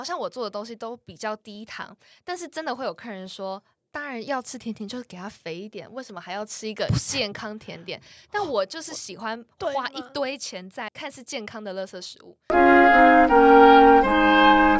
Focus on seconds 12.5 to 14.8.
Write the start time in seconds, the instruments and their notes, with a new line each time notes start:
12.50 bassoon C#4, clarinet F4, oboe G#4, flute F5
12.91 bassoon C4, clarinet D#4
13.28 bassoon A#3, clarinet C#4, oboe A#4, flute G5
14.02 bassoon G#3, clarinet D#4, oboe C5, flute G#5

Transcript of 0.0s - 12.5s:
像我做的东西都比较低糖，但是真的会有客人说。当然要吃甜点，就是给它肥一点。为什么还要吃一个健康甜点？但我就是喜欢花一堆钱在看似健康的垃圾食物。